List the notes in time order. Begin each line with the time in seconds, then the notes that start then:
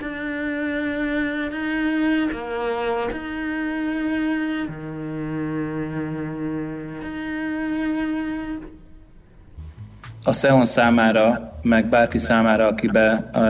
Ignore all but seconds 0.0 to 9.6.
0.00 D4
1.51 D#4
2.32 A#3
3.11 D#4
4.68 D#3
7.01 D#4